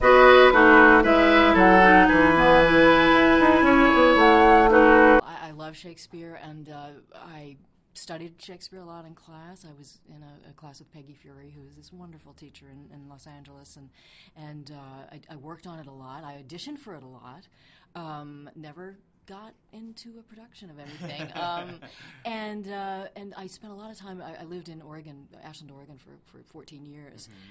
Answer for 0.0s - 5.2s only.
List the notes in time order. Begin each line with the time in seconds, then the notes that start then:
0.01 B3 F#4 B4 D#5
0.49 A3 D#4 F#4 B4
1.02 G#3 E4 B4 E5
1.53 F#3 A4 F#5
1.82 D#4
2.07 E3 B4 G#5
2.36 B3
2.64 E4
3.12 E4
3.40 D#4
3.62 C#4 C#5
3.94 B3
4.15 A3 F#5
4.69 D#4 F#4 B4